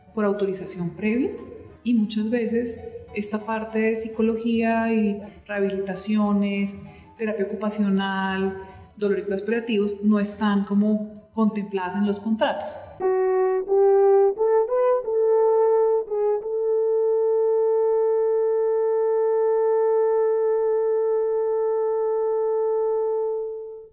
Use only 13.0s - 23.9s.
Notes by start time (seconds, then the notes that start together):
13.00 F#4
13.67 G4
14.36 A4
14.68 B4
15.04 A4
16.07 G#4
16.41 A4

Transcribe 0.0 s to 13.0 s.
por autorización previa y muchas veces esta parte de psicología y rehabilitaciones, terapia ocupacional, dolor y operativos no están como contempladas en los contratos.